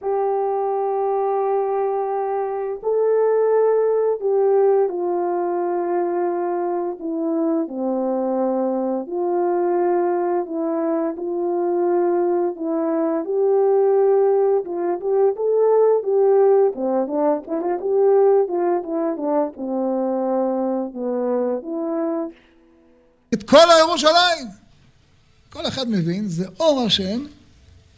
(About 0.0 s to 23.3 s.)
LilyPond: \new Staff \with { instrumentName = "horn" } { \time 4/4 \tempo 4 = 86 g'1 | a'2 g'4 f'4~ | f'2 e'4 c'4~ | c'4 f'2 e'4 |
f'2 e'4 g'4~ | g'4 f'8 g'8 a'4 g'4 | c'8 d'8 e'16 f'16 g'4 f'8 e'8 d'8 | c'2 b4 e'4 | }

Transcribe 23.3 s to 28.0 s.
את כל הירושלים. כל אחד מבין, זה אור השם